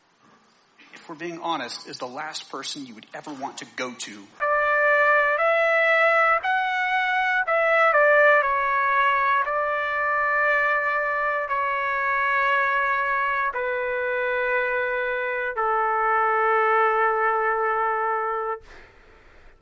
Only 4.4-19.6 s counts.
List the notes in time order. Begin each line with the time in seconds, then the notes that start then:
4.40 D5
5.38 E5
6.42 F#5
7.46 E5
7.93 D5
8.42 C#5
9.45 D5
11.48 C#5
13.53 B4
15.56 A4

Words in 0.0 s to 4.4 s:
if we're being honest, is the last person you would ever want to go to